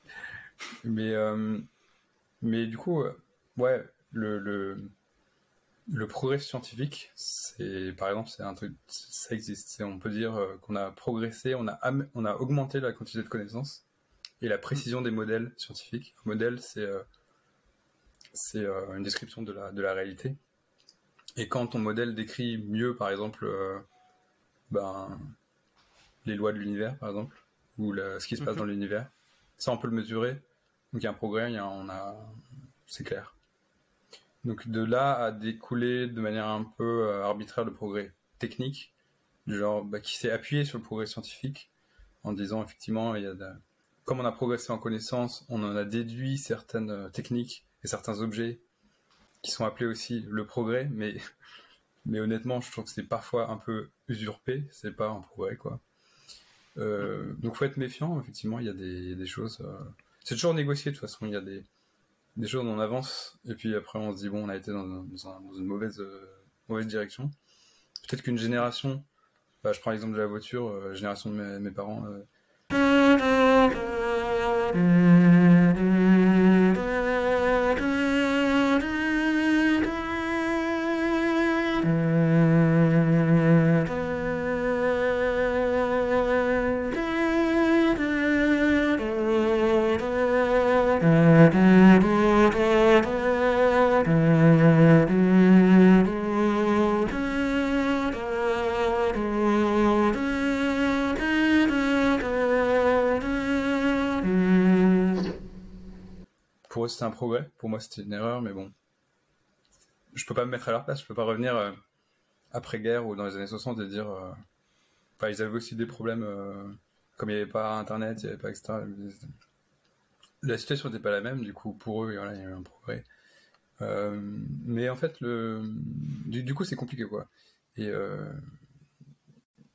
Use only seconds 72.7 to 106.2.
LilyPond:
\new Staff \with { instrumentName = "cello" } { \time 4/4 \tempo 4 = 59 cis'8 c'8 ais4 f4 fis4 | b4 cis'4 dis'4 e'4~ | e'4 e2 b4~ | b2 e'4 d'4 |
a4 b4 e8 fis8 gis8 a8 | b4 e4 fis4 gis4 | cis'4 ais4 gis4 cis'4 | dis'8 cis'8 b4 cis'4 fis4 | }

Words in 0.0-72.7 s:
mais euh, mais du coup, ouais, le, le le progrès scientifique, c'est par exemple, c'est un truc, ça existe. On peut dire euh, qu'on a progressé, on a on a augmenté la quantité de connaissances et la précision des modèles scientifiques. Un modèle, c'est euh, euh, une description de la de la réalité. Et quand ton modèle décrit mieux, par exemple, ben les lois de l'univers, par exemple, ou ce qui se passe mhm. dans l'univers, ça on peut le mesurer. Donc il y a un progrès, il y a, on a, c'est clair. Donc de là à découler de manière un peu euh, arbitraire le progrès technique, du genre bah, qui s'est appuyé sur le progrès scientifique en disant effectivement il y a comme on a progressé en connaissance, on en a déduit certaines euh, techniques et certains objets qui sont appelés aussi le progrès, mais mais honnêtement je trouve que c'est parfois un peu usurpé, c'est pas un progrès quoi. Euh, donc faut être méfiant, effectivement il y a des, des choses. Euh, c'est toujours négocié de toute façon, il y a des des choses on avance et puis après on se dit bon on a été dans, une mauvaise euh, mauvaise direction. Peut-être qu'une génération, bah, je prends l'exemple de la voiture, euh, génération de mes, parents, euh,